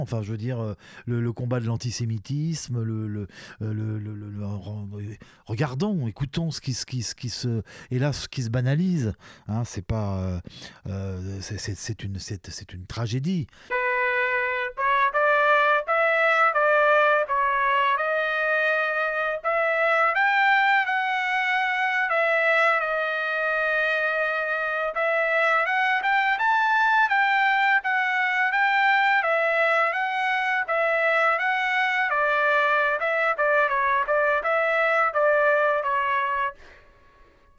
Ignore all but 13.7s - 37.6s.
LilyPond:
\new Staff \with { instrumentName = "trumpet" } { \time 4/4 \tempo 4 = 84 b'4. cis''8 d''4 e''4 | d''4 cis''4 dis''2 | e''4 g''4 fis''4.~ fis''16 e''16~ | e''8. dis''2. e''16~ |
e''8. fis''8 g''8 a''4 g''4 fis''16~ | fis''8. g''4 e''4 fis''4 e''16~ | e''8. fis''4 d''4~ d''16 e''8 d''8 | cis''8 d''8 e''4 d''4 cis''4 | }